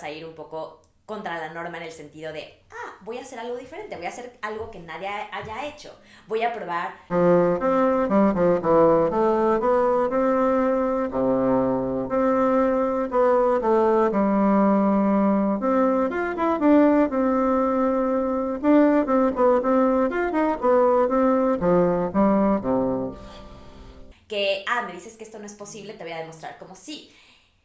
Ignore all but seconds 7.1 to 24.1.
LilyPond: \new Staff \with { instrumentName = "bassoon" } { \time 4/4 \tempo 4 = 120 f4 c'4 g8 f8 e4 | a4 b4 c'2 | c2 c'2 | b4 a4 g2~ |
g4 c'4 f'8 e'8 d'4 | c'2. d'4 | c'8 b8 c'4 f'8 dis'8 b4 | c'4 f4 g4 c4 | }